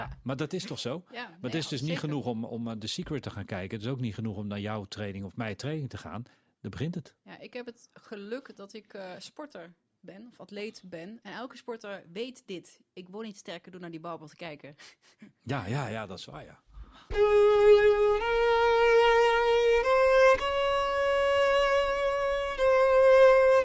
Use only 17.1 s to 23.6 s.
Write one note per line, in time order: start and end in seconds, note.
17.13 18.20 G#4
18.20 19.83 A#4
19.83 20.37 C5
20.39 22.57 C#5
22.57 23.64 C5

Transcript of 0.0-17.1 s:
Ja. maar dat is toch zo? Ja, Maar het is dus niet genoeg om, om uh, de secret te gaan kijken. Het is ook niet genoeg om naar jouw training of mijn training te gaan. Daar begint het. Ja, ik heb het geluk dat ik eh, sporter ben, of atleet ben. En elke sporter weet dit. Ik word niet sterker door naar die barbel te kijken. Ja, ja, ja, dat is waar, ja.